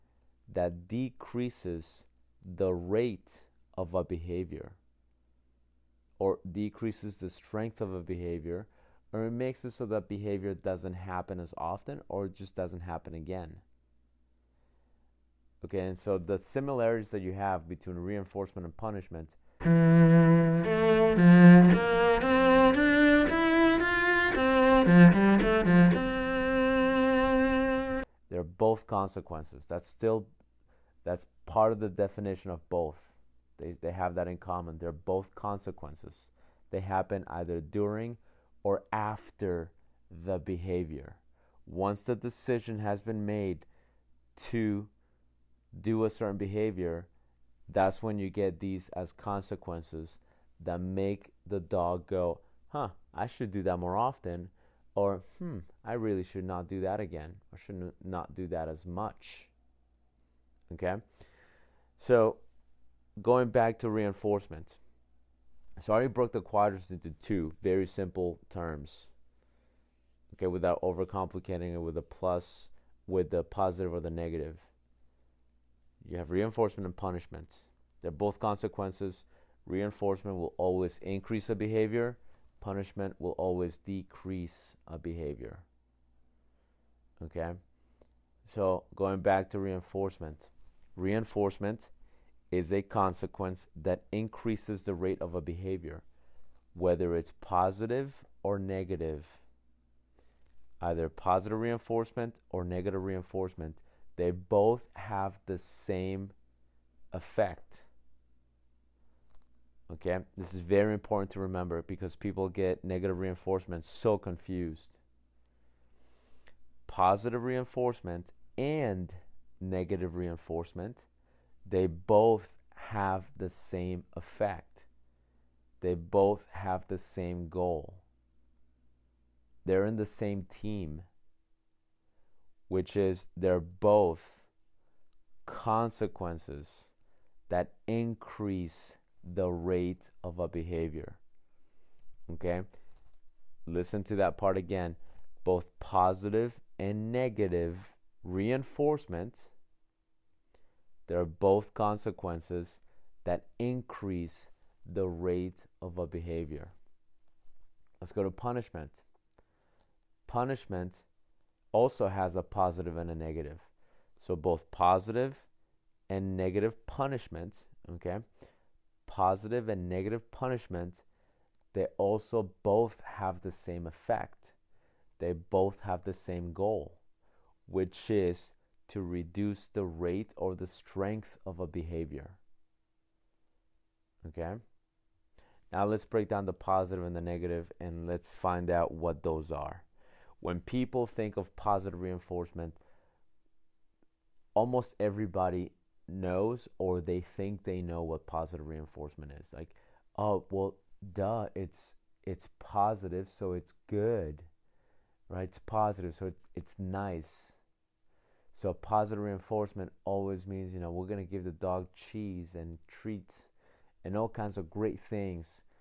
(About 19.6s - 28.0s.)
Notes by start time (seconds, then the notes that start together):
19.64 E3
20.64 A3
21.16 F3
21.73 A#3
22.21 C4
22.74 D4
23.29 E4
23.80 F4
24.35 C4
24.86 F3
25.12 G3
25.42 A3
25.65 F3
25.94 C4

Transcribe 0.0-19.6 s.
that decreases the rate of a behavior or decreases the strength of a behavior or it makes it so that behavior doesn't happen as often or just doesn't happen again. Okay, and so the similarities that you have between reinforcement and punishment,